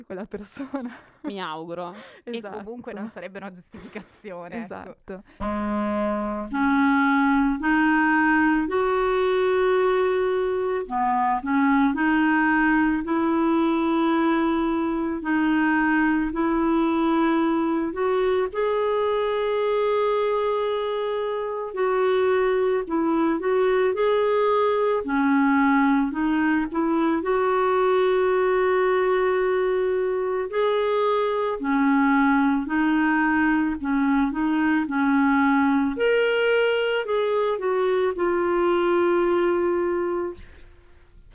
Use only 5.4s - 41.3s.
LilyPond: \new Staff \with { instrumentName = "clarinet" } { \time 4/4 \tempo 4 = 55 gis4 cis'4 dis'4 fis'4~ | fis'4 b8 cis'8 dis'4 e'4~ | e'4 dis'4 e'4. fis'8 | gis'2. fis'4 |
e'8 fis'8 gis'4 cis'4 dis'8 e'8 | fis'2. gis'4 | cis'4 dis'4 cis'8 dis'8 cis'4 | ais'4 gis'8 fis'8 f'2 | }